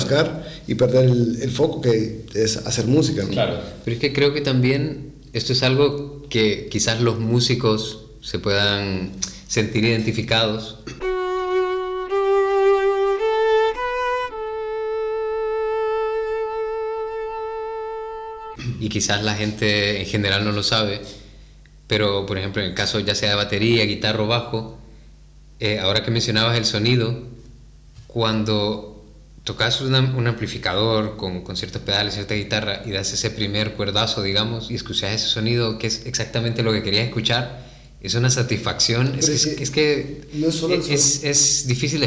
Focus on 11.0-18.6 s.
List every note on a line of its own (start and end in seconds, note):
11.01 12.09 F#4
12.09 13.19 G4
13.19 13.74 A4
13.75 14.30 B4
14.30 18.56 A4